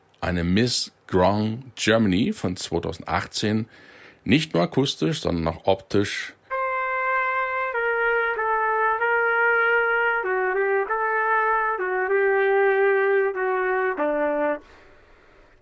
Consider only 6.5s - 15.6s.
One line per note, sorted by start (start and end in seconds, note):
6.50 7.73 C5
7.73 8.36 A#4
8.37 8.99 A4
8.99 10.24 A#4
10.24 10.54 F#4
10.54 10.86 G4
10.88 11.78 A4
11.78 12.09 F#4
12.09 13.34 G4
13.34 13.97 F#4
13.98 14.60 D4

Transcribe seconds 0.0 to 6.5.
Eine Miss Grand Germany von 2018 nicht nur akustisch, sondern auch optisch